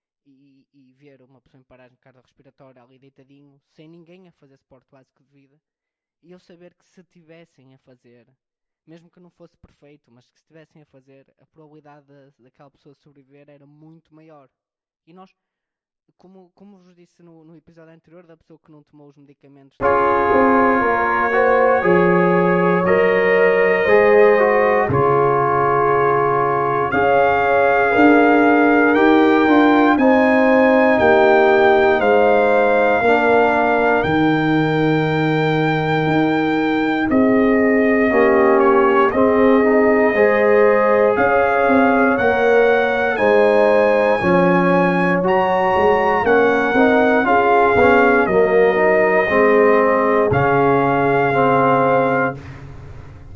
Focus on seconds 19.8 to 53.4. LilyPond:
<<
  \new Staff \with { instrumentName = "trumpet" } { \time 4/4 \tempo 4 = 59 cis''2. dis''4~ | dis''4 cis''2 f''4~ | f''4 g''4 gis''4 g''4 | f''2 g''2~ |
g''4 dis''4. cis''8 dis''4~ | dis''4 f''4 fis''4 gis''4~ | gis''4 ais''4 fis''4 f''4 | dis''2 f''2 | }
  \new Staff \with { instrumentName = "horn" } { \time 4/4 gis'4 ais'8 c''8 cis''2 | c''4 gis'2 cis''4 | ais'2 c''4 g'4 | c''4 ais'2.~ |
ais'4 gis'4 g'4 gis'4 | c''4 cis''2 c''4 | cis''2 ais'4 gis'4 | ais'4 gis'2. | }
  \new Staff \with { instrumentName = "trombone" } { \time 4/4 f'4. fis'8 gis'4 ais'4 | gis'8 fis'8 f'2 gis'4~ | gis'4 g'8 f'8 dis'2~ | dis'4 d'4 dis'2~ |
dis'2 cis'4 c'8 dis'8 | gis'2 ais'4 dis'4 | cis'4 fis'4 cis'8 dis'8 f'8 cis'8 | ais8 dis'8 c'4 cis'4 c'4 | }
  \new Staff \with { instrumentName = "tuba" } { \time 4/4 cis'8 c'8 ais4 f4 fis4 | gis4 cis2 cis'4 | d'4 dis'8 d'8 c'4 ais4 | gis4 ais4 dis2 |
dis'4 c'4 ais4 c'4 | gis4 cis'8 c'8 ais4 gis4 | f4 fis8 gis8 ais8 c'8 cis'8 b8 | fis4 gis4 cis2 | }
>>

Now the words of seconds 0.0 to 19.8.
e, e, ver uma pessoa em paragem cardiorrespiratória ali deitadinho, sem ninguém a fazer suporte básico de vida, e eu saber que se tivessem a fazer, mesmo que não fosse perfeito, mas que se tivessem a fazer, a probabilidade de, daquela pessoa sobreviver era muito maior. E nós, como, como vos disse no, no episódio anterior, da pessoa que não tomou os medicamentos